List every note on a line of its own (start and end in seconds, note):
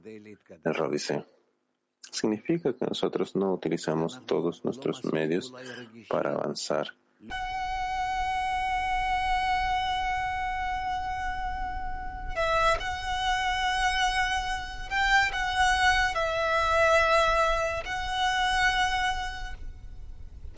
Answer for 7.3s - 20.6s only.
7.30 12.35 F#5
12.35 12.77 E5
12.80 14.89 F#5
14.89 15.31 G5
15.32 16.14 F#5
16.14 17.83 E5
17.85 19.54 F#5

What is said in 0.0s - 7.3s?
El Rab dice, significa que nosotros no utilizamos todos nuestros medios para avanzar,